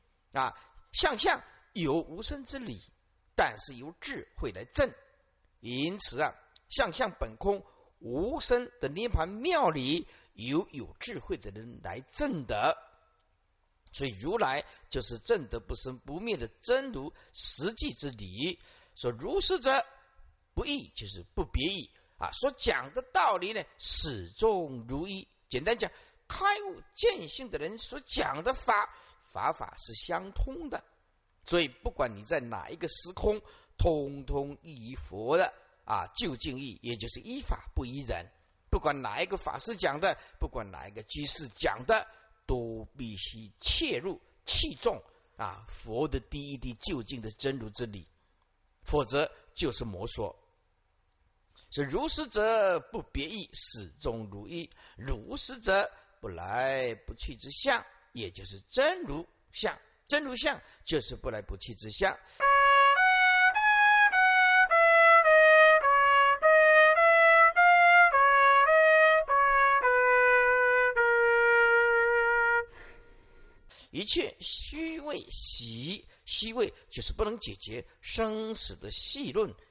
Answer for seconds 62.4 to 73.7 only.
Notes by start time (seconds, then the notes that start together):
62.40 C#5
62.95 F#5
63.54 G#5
64.11 F#5
64.70 E5
65.23 D#5
65.81 C#5
66.42 D#5
66.95 E5
67.55 F5
68.11 C#5
68.66 D#5
69.28 C#5
69.82 B4
70.95 A#4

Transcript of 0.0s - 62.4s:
啊，相相有无生之理，但是由智慧来证。因此啊，相相本空无生的涅盘妙理，由有智慧的人来证得。所以如来就是证得不生不灭的真如实际之理。说如是者不异，就是不别异啊。所讲的道理呢，始终如一。简单讲，开悟见性的人所讲的法法法是相通的，所以不管你在哪一个时空，通通依佛的啊，究竟义，也就是依法不依人。不管哪一个法师讲的，不管哪一个居士讲的，都必须切入器重啊佛的第一滴究竟的真如之理，否则就是魔说。是如实者不别异，始终如一；如实者不来不去之相，也就是真如相。真如相就是不来不去之相。